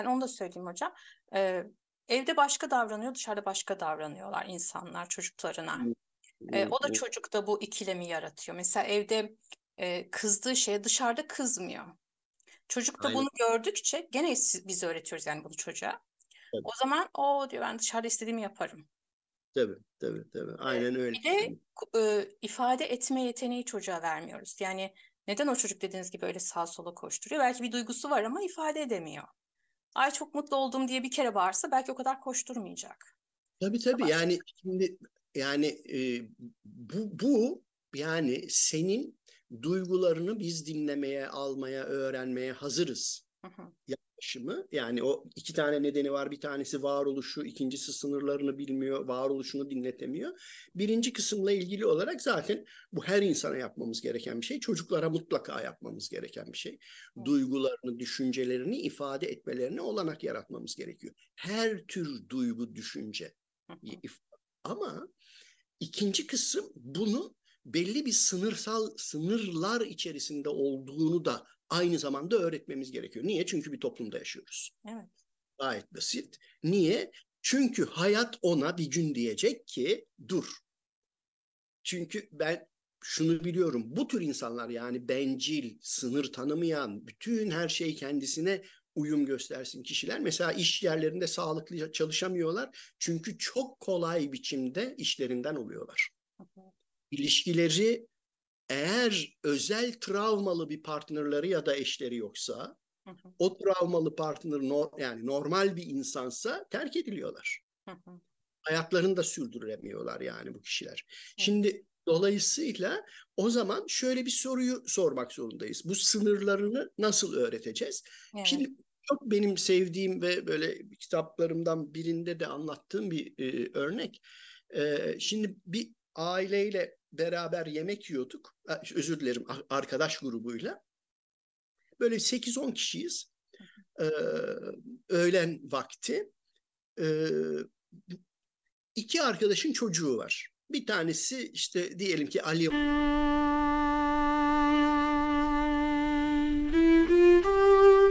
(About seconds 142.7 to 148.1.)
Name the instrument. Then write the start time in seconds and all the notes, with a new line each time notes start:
viola
142.70 D4
146.72 E4
147.08 F4
147.43 G4